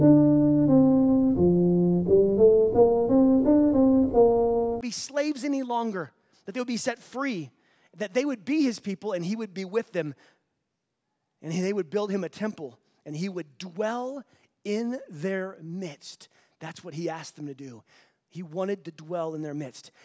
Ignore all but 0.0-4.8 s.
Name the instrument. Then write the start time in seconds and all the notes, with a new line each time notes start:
tuba
0.00 D4
0.67 C4
1.36 F3
2.08 G3
2.37 A3
2.74 A#3
3.08 C4
3.45 D4
3.73 C4
4.13 A#3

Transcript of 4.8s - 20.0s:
be slaves any longer, that they would be set free, that they would be his people and he would be with them. And they would build him a temple and he would dwell in their midst. That's what he asked them to do. He wanted to dwell in their midst.